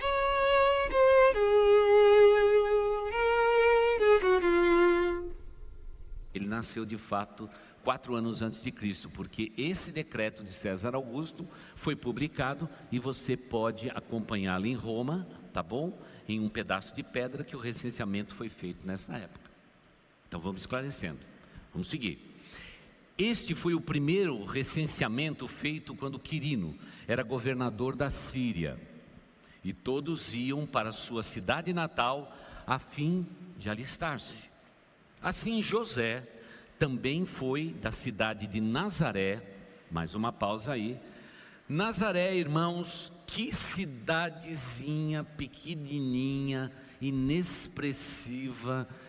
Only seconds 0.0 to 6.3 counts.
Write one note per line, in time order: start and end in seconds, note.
0.00 0.89 C#5
0.91 1.33 C5
1.33 3.11 G#4
3.11 3.98 A#4
3.98 4.21 G#4
4.22 4.41 F#4
4.41 5.30 F4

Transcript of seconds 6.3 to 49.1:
ele nasceu de fato quatro anos antes de Cristo, porque esse decreto de César Augusto foi publicado e você pode acompanhá-lo em Roma, tá bom? Em um pedaço de pedra que o recenseamento foi feito nessa época. Então vamos esclarecendo. Vamos seguir. Este foi o primeiro recenseamento feito quando Quirino era governador da Síria e todos iam para sua cidade natal a fim de alistar-se. Assim, José também foi da cidade de Nazaré, mais uma pausa aí. Nazaré, irmãos, que cidadezinha pequenininha, inexpressiva,